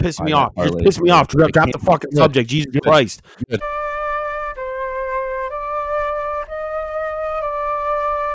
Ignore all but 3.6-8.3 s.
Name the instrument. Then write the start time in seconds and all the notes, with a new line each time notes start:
flute
3.60 D5
4.55 C5
5.50 D5
6.47 D#5
7.41 D5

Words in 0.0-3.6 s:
pissed me off. that You just parlay. pissed me off. Drop, drop the fucking Good. subject. Jesus Good. Christ. Good.